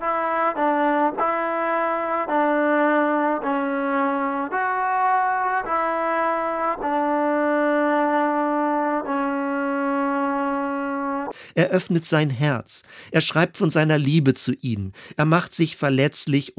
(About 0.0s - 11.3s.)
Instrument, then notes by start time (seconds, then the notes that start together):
trombone
0.00 E4
0.56 D4
1.18 E4
2.28 D4
3.42 C#4
4.51 F#4
5.64 E4
6.81 D4
9.05 C#4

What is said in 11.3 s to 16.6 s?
Er öffnet sein Herz, er schreibt von seiner Liebe zu ihnen, er macht sich verletzlich